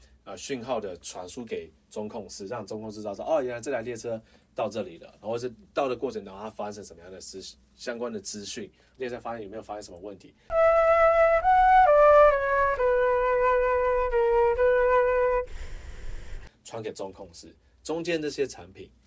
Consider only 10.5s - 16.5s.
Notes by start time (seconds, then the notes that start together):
10.50 E5
11.41 F#5
11.86 D5
12.31 C#5
12.77 B4
14.10 A#4
14.56 B4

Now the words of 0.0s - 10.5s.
呃讯号的传输给中控室，让中控室知道说，哦，原来这台列车到这里了，然后是到的过程当中它发生什么样的资相关的资讯，列车发现有没有发生什么问题，